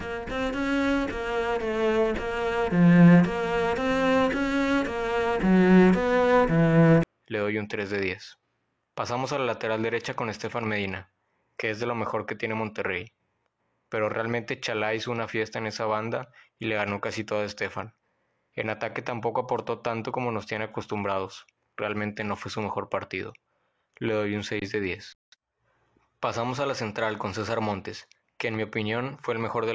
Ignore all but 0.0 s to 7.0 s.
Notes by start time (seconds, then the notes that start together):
0.00 A#3
0.30 C4
0.53 C#4
1.10 A#3
1.60 A3
2.18 A#3
2.71 F3
3.24 A#3
3.76 C4
4.33 C#4
4.85 A#3
5.42 F#3
5.93 B3
6.48 E3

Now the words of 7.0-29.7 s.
Le doy un 3 de 10. Pasamos a la lateral derecha con Estefan Medina, que es de lo mejor que tiene Monterrey pero realmente Chalá hizo una fiesta en esa banda y le ganó casi todo a Estefan. En ataque tampoco aportó tanto como nos tiene acostumbrados, realmente no fue su mejor partido. Le doy un 6 de 10. Pasamos a la central con César Montes, que en mi opinión fue el mejor de